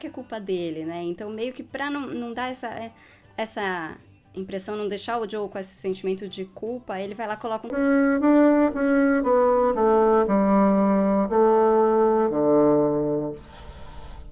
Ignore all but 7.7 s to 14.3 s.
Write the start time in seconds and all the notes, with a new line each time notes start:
7.70 C#4
8.20 D4
8.74 C#4
9.23 B3
9.74 A3
10.27 G3
11.29 A3
12.29 D3